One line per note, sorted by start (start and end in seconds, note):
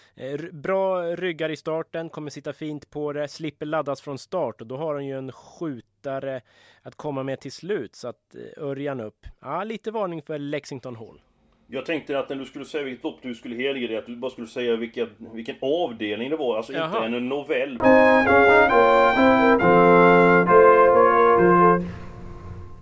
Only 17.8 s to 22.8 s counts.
17.80 18.27 C4
17.80 18.24 D#4
17.80 18.22 C5
17.80 18.26 G#5
18.22 18.47 C#4
18.22 18.67 G#4
18.22 18.68 F5
18.30 18.71 C#4
18.48 18.69 D#4
18.68 19.15 A#3
18.68 19.14 F4
18.68 19.13 C#5
18.68 19.57 G5
19.15 19.59 C4
19.15 19.60 E4
19.15 19.37 C5
19.39 19.61 A#4
19.58 20.49 F3
19.58 20.45 C4
19.58 20.47 A4
19.58 20.47 F5
20.45 20.92 A3
20.45 21.79 F4
20.45 21.14 C5
20.45 20.92 C5
20.92 21.37 A#3
20.92 21.37 C#5
21.14 21.59 A#4
21.37 21.82 F3
21.37 21.82 C5
21.59 21.81 A4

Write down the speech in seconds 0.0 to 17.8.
Eh, bra ryggar i starten, kommer sitta fint på det, slipper laddas från start och då har han ju en skjut lättare att komma med till slut. Så att eh, Örjan upp. Ja, lite varning för Lexington Hall. Jag tänkte att när du skulle säga vilket lopp du skulle helga att du bara skulle säga vilken, vilken avdelning det var. Alltså Jaha. inte en novell.